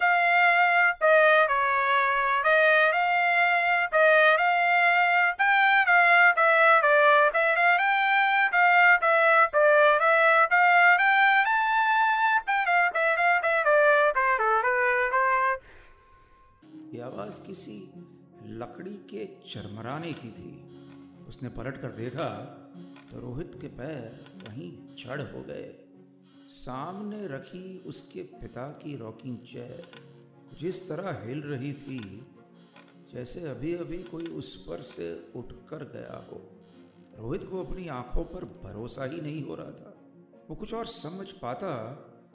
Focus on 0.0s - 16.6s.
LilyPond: \new Staff \with { instrumentName = "trumpet" } { \time 4/4 \tempo 4 = 123 f''2 dis''4 cis''4~ | cis''4 dis''4 f''2 | dis''4 f''2 g''4 | f''4 e''4 d''4 e''8 f''8 |
g''4. f''4 e''4 d''8~ | d''8 e''4 f''4 g''4 a''8~ | a''4. g''8 f''8 e''8 f''8 e''8 | d''4 c''8 a'8 b'4 c''4 | }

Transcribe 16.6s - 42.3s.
ये आवाज़ किसी लकड़ी के चरमराने की थी। उसने पलट कर देखा तो रोहित के पैर वहीं जड़ हो गए। सामने रखी उसके पिता की रॉकिंग चेयर। कुछ इस तरह हिल रही थी जैसे अभी अभी कोई उस पर से उठकर गया हो। रोहित को अपनी आँखों पर भरोसा ही नहीं हो रहा था। वो कुछ और समझ पाता,